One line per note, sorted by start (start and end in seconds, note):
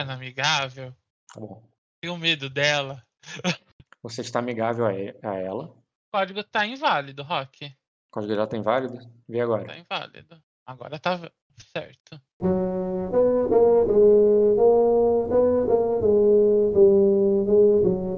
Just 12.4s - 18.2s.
12.42 13.12 F#3
13.12 13.48 B3
13.50 13.87 A#3
13.87 14.57 G#3
14.57 15.29 A#3
15.30 15.67 B3
15.68 16.01 A#3
16.01 16.73 G#3
16.74 17.46 G3
17.46 17.82 G#3
17.83 18.17 F#3